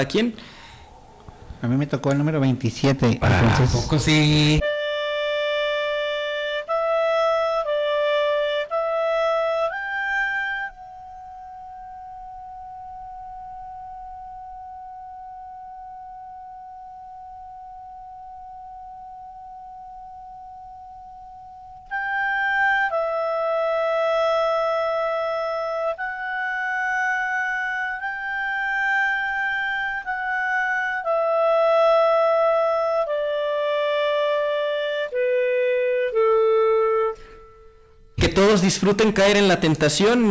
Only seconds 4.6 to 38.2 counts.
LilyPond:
\new Staff \with { instrumentName = "clarinet" } { \time 4/4 \tempo 4 = 59 d''2 e''4 d''4 | e''4 g''4 fis''2~ | fis''1~ | fis''1~ |
fis''4 g''4 e''2~ | e''4 fis''2 g''4~ | g''4 fis''4 e''2 | d''2 b'4 a'4 | }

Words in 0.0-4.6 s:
quien. A mí me tocó el número 27. Ah, entonces, poco sí.